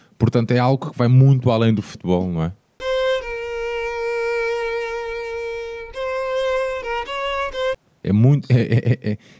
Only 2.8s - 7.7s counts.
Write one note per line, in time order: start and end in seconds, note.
2.80 3.21 C5
3.21 5.91 A#4
5.94 6.82 C5
6.82 7.05 A#4
7.06 7.51 C#5
7.52 7.75 C5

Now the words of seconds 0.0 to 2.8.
Portanto, é algo que vai muito além do futebol, não é?